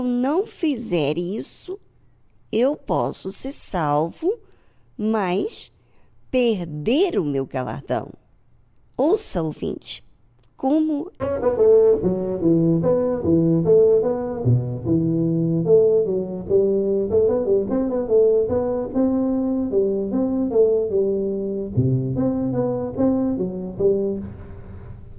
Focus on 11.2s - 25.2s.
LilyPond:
\new Staff \with { instrumentName = "tuba" } { \time 4/4 \tempo 4 = 148 cis'8 b8 a4 fis4 e4 | b4 e4 a4 b4 | b,4 e2 a4 | fis4 g4. a8 b8 g8 |
c'8 b8 a4 b4 c'4~ | c'4 g4 c'4 a4 | g2 c4 c'4 | b4 c'4 fis4 g4 | }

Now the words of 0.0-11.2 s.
não fizer isso, eu posso ser salvo, mas perder o meu galardão. Ouça, ouvinte, como